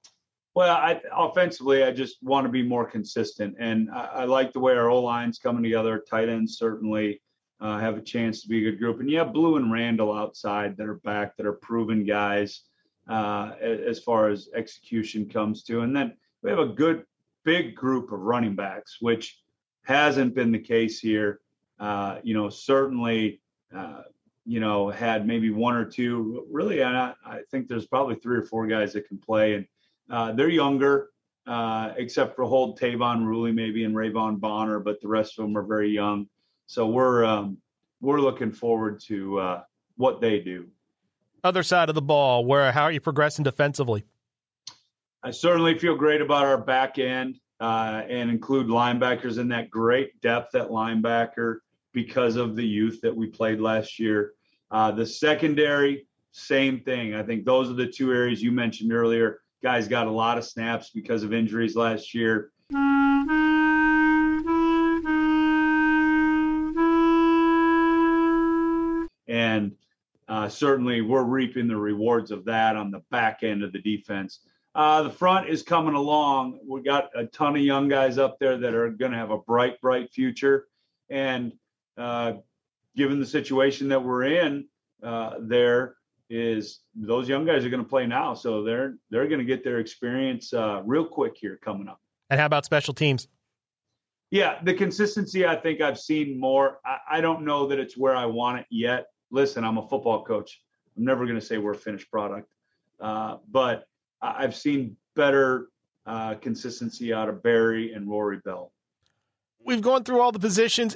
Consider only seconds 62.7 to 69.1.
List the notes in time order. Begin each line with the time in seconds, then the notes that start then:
62.70 C#4
63.25 D#4
64.43 E4
65.02 D#4
66.72 E4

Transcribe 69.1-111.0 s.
and uh, certainly we're reaping the rewards of that on the back end of the defense. Uh, the front is coming along. We've got a ton of young guys up there that are going to have a bright, bright future. And uh, given the situation that we're in, uh, there is those young guys are going to play now, so they're they're going to get their experience uh, real quick here coming up. And how about special teams? Yeah, the consistency I think I've seen more. I, I don't know that it's where I want it yet listen, I'm a football coach. I'm never going to say we're a finished product, uh, but I've seen better uh, consistency out of Barry and Rory Bell. We've gone through all the positions.